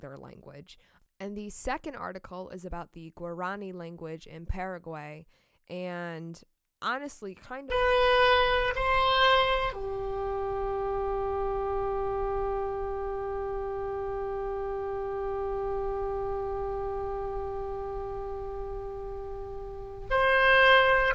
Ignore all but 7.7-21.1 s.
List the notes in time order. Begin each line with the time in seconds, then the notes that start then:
7.70 B4
8.75 C5
9.73 G4
20.10 C5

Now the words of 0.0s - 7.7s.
their language. And the second article is about the Guarani language in Paraguay, and honestly kind